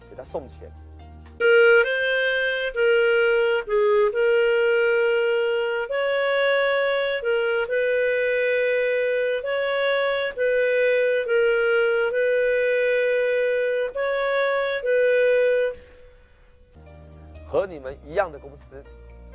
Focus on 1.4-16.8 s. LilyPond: \new Staff \with { instrumentName = "clarinet" } { \time 4/4 \tempo 4 = 134 ais'4 c''2 ais'4~ | ais'4 gis'4 ais'2~ | ais'2 cis''2~ | cis''4 ais'4 b'2~ |
b'2 cis''2 | b'2 ais'2 | b'1 | cis''2 b'2 | }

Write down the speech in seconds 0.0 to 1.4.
给他送钱。